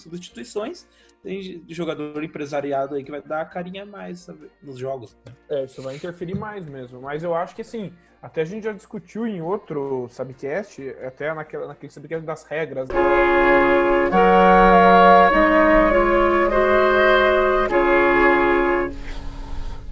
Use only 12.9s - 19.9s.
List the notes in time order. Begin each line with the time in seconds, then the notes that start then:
12.90 C#3 F4 G#4 C#5
14.10 F#3 A#4 C#5 F#5
14.70 F5
15.30 G#3 D#4 D#5
15.90 F4 C#5
16.49 F#4 C5 D#5
17.69 C#3 F4 G#4 C#5